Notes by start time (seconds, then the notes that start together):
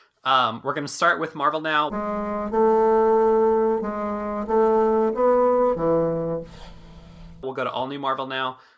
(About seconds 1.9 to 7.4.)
1.90 G#3
2.50 A3
3.81 G#3
4.47 A3
5.14 B3
5.75 E3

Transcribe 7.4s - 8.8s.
We'll go to all new Marvel Now,